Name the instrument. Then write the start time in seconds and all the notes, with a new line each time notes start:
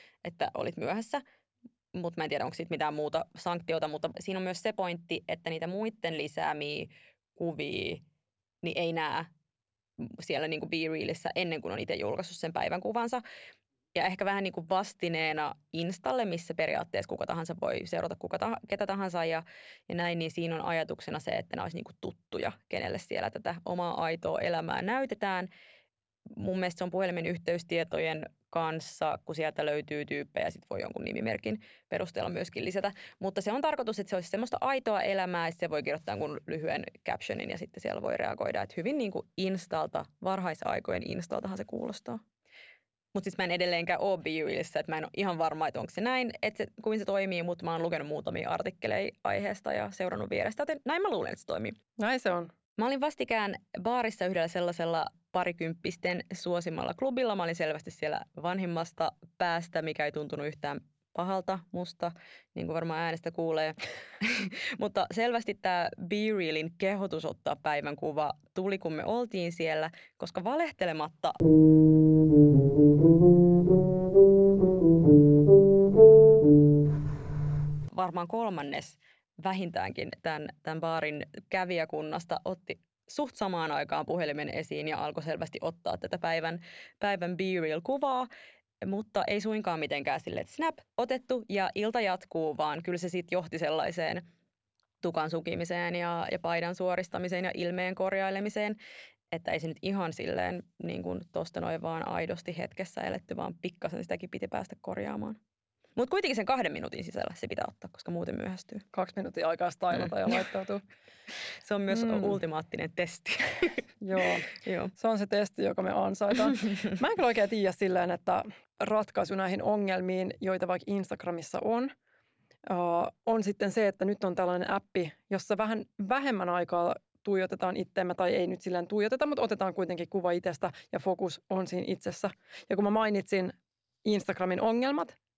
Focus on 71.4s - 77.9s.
tuba
71.40 D#3
72.29 D3
72.51 C#3
72.74 D3
73.00 E3
73.19 F3
73.67 F#3
74.13 G3
74.59 F#3
74.80 E3
75.04 D3
75.46 G3
75.96 A3
76.42 D3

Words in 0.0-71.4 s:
että olit myöhässä. Mutta mä en tiedä, onko siitä mitään muuta sanktiota, mutta siinä on myös se pointti, että niitä muiden lisäämiä kuvia niin ei näe siellä niin kuin Be Realissä ennen kuin on itse julkaissut sen päivän kuvansa ja ehkä vähän niin kuin vastineena Installe, missä periaatteessa kuka tahansa voi seurata kuka tah- ketä tahansa ja, ja näin, niin siinä on ajatuksena se, että nämä olisi niin kuin tuttuja, kenelle siellä tätä omaa aitoa elämää näytetään. Mun mielestä se on puhelimen yhteystietojen kanssa, kun sieltä löytyy tyyppejä, sit voi jonkun nimimerkin perusteella myöskin lisätä. Mutta se on tarkoitus, että se olisi semmoista aitoa elämää, että se voi kirjoittaa jonkun lyhyen captionin ja sitten siellä voi reagoida. Että hyvin niin kuin instalta, varhaisaikojen instaltahan se kuulostaa. Mutta siis mä en edelleenkään ole BeRealissa, että mä en ole ihan varma, että onko se näin, että se, kuin se toimii, mutta mä oon lukenut muutamia artikkeleja aiheesta ja seurannut vierestä, joten näin mä luulen, että se toimii. Näin se on. Mä olin vastikään baarissa yhdellä sellaisella parikymppisten suosimalla klubilla. Mä olin selvästi siellä vanhimmasta päästä, mikä ei tuntunut yhtään pahalta musta, niin kuin varmaan äänestä kuulee. Mutta selvästi tämä BeRealin kehotus ottaa päivän kuva tuli, kun me oltiin siellä, koska valehtelematta